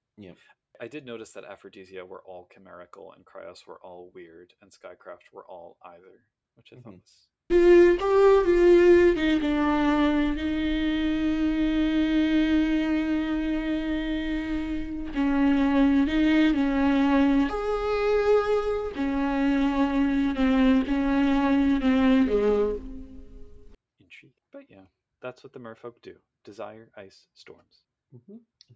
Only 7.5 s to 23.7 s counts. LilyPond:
\new Staff \with { instrumentName = "viola" } { \time 4/4 \tempo 4 = 126 f'4 g'4 f'4. dis'8 | d'2 dis'2~ | dis'1~ | dis'1 |
cis'2 dis'4 cis'4~ | cis'4 gis'2. | cis'2. c'4 | cis'2 c'4 gis4 | }